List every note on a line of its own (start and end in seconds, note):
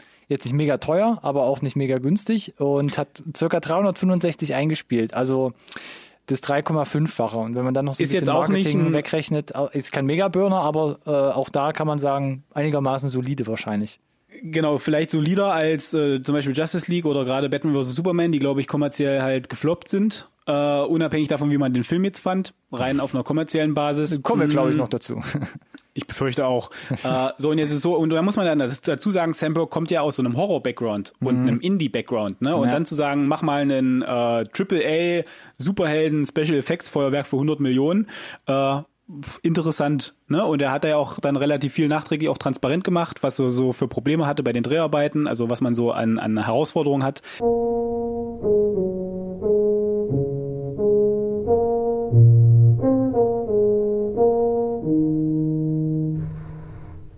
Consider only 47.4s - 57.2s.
47.40 48.41 A#3
48.42 48.73 G#3
48.73 49.41 F#3
49.42 50.09 G#3
50.10 50.77 C#3
50.77 51.44 G#3
51.46 52.11 A#3
52.11 52.78 A#2
52.81 53.13 C4
53.13 53.46 A#3
53.46 54.14 G#3
54.16 54.82 A#3
54.82 56.17 D#3